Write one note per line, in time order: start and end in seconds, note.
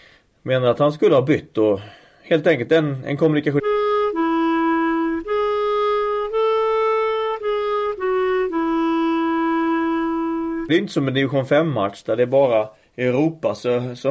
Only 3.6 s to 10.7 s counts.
3.60 4.12 G#4
4.12 5.21 E4
5.24 6.30 G#4
6.30 7.39 A4
7.39 7.94 G#4
7.97 8.49 F#4
8.49 10.67 E4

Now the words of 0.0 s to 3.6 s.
menar att han skulle ha bytt och helt enkelt en, en kommunikation.